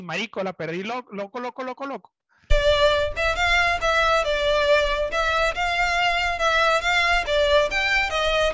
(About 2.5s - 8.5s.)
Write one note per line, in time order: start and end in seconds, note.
2.50 3.12 D5
3.16 3.35 E5
3.35 3.78 F5
3.81 4.24 E5
4.24 5.10 D5
5.11 5.54 E5
5.54 6.38 F5
6.38 6.81 E5
6.81 7.24 F5
7.26 7.69 D5
7.71 8.10 G5
8.10 8.53 D#5